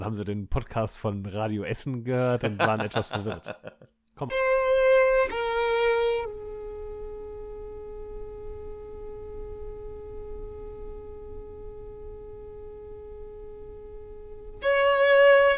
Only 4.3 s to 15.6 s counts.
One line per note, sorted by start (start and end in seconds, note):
4.30 5.28 C5
5.30 6.24 A#4
6.24 14.61 G#4
14.62 15.57 C#5